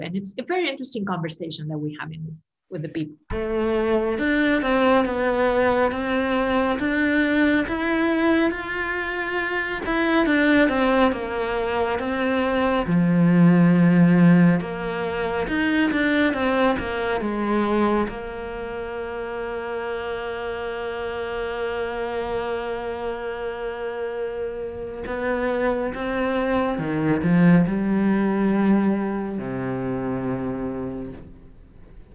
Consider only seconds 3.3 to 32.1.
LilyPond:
\new Staff \with { instrumentName = "cello" } { \time 4/4 \tempo 4 = 69 a4 d'8 c'8 b4 c'4 | d'4 e'4 f'4. e'8 | d'8 c'8 ais4 c'4 f4~ | f4 ais4 dis'8 d'8 c'8 ais8 |
gis4 ais2.~ | ais1~ | ais4 b4 c'4 dis8 f8 | g2 c2 | }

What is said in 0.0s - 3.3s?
And it's a very interesting conversation that we're having with the people.